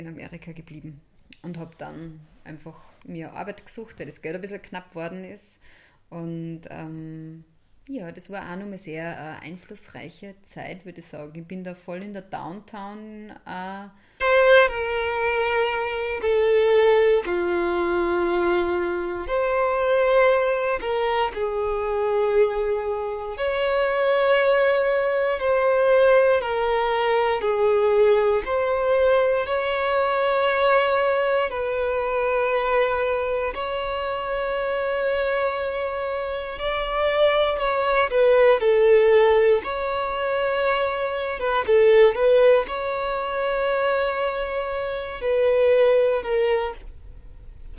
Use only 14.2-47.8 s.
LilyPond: \new Staff \with { instrumentName = "violin" } { \time 4/4 \tempo 4 = 59 c''8 ais'4. a'4 f'4~ | f'4 c''4. ais'8 gis'4~ | gis'4 cis''2 c''4 | ais'4 gis'4 c''4 cis''4~ |
cis''4 b'2 cis''4~ | cis''2 d''4 cis''8 b'8 | a'4 cis''4.~ cis''16 b'16 a'8 b'8 | cis''2~ cis''8 b'4 ais'8 | }